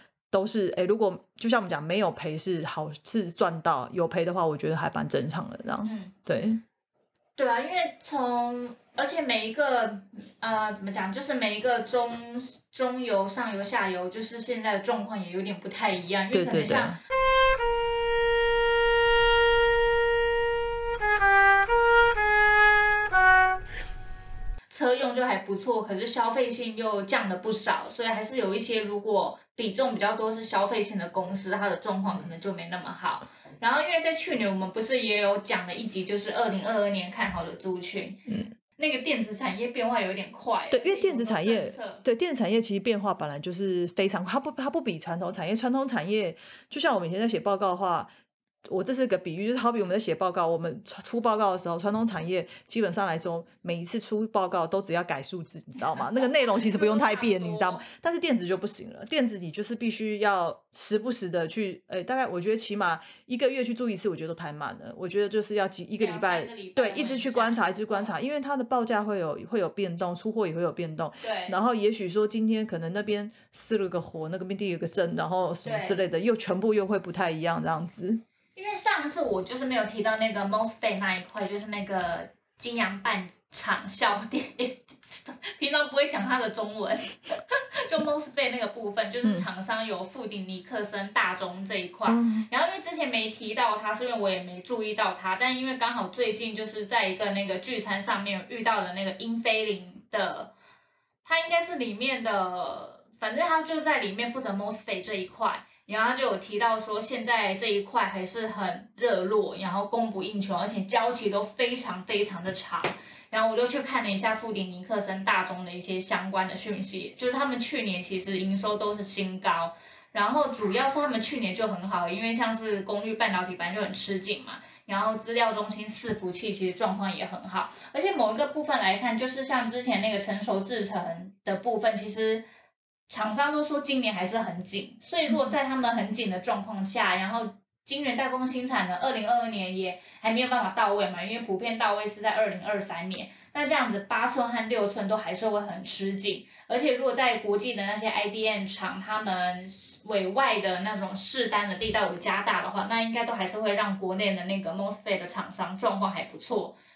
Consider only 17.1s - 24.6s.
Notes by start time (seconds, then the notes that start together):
17.10 C5
17.58 A#4
21.00 G#4
21.19 G4
21.67 A#4
22.15 G#4
23.11 F#4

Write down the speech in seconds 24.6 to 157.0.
车用就还不错，可是消费性又降了不少，所以还是有一些如果比重比较多是消费性的公司，它的状况可能就没那么好。然后因为在去年我们不是也有讲了一集，就是二零二二年看好的族群，嗯，那个电子产业变化有点快，对，因为电子产业，对电子产业其实变化本来就是非常，它不它不比传统产业，传统产业就像我们以前在写报告的话。我这是个比喻，就是好比我们在写报告，我们出报告的时候，传统产业基本上来说，每一次出报告都只要改数字，你知道吗？那个内容其实不用太变，你知道吗？但是电子就不行了，电子你就是必须要时不时的去，诶，大概我觉得起码一个月去做一次，我觉得都太慢了。我觉得就是要几一个礼拜，对，一直去观察，一直观察，因为它的报价会有会有变动，出货也会有变动。对。然后也许说今天可能那边失了个火，那个边地有个震，然后什么之类的，又全部又会不太一样这样子。因为上次我就是没有提到那个 Mosfet 那一块，就是那个金阳半场校店，平常不会讲它的中文，就 Mosfet 那个部分，就是厂商有富鼎尼克森大中这一块。然后因为之前没提到它，是因为我也没注意到它，但因为刚好最近就是在一个那个聚餐上面遇到了那个英菲林的，他应该是里面的，反正他就在里面负责 Mosfet 这一块。然后就有提到说，现在这一块还是很热络，然后供不应求，而且交期都非常非常的长。然后我就去看了一下富鼎尼克森大中的一些相关的讯息，就是他们去年其实营收都是新高，然后主要是他们去年就很好，因为像是功率半导体本来就很吃紧嘛，然后资料中心伺服器其实状况也很好，而且某一个部分来看，就是像之前那个成熟制程的部分，其实。厂商都说今年还是很紧，所以如果在他们很紧的状况下，然后 晶圆代工新产的二零二二年也还没有办法到位嘛，因为普遍到位是在二零二三年，那这样子八寸和六寸都还是会很吃紧，而且如果在国际的那些 IDM 厂，他们 委外的那种试单的力道有加大的话，那应该都还是会让国内的那个 Mosfet 的厂商状况还不错，